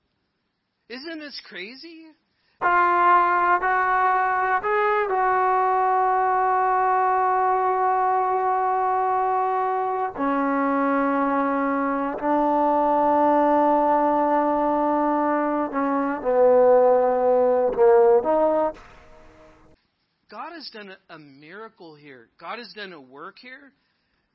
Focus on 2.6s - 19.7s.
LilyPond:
\new Staff \with { instrumentName = "trombone" } { \time 4/4 \tempo 4 = 119 f'2 fis'2 | gis'4 fis'2.~ | fis'1~ | fis'2. cis'4~ |
cis'2. d'4~ | d'1~ | d'2 cis'4 b4~ | b2 ais4 dis'4 | }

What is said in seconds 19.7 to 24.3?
God has done a, miracle here. God has done a work here.